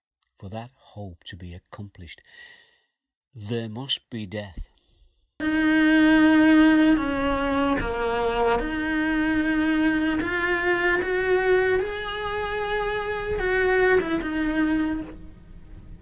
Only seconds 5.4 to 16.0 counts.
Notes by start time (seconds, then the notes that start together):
5.40 D#4
6.96 C#4
7.80 A#3
8.59 D#4
10.20 F4
11.02 F#4
11.79 G#4
13.39 F#4
14.00 E4
14.21 D#4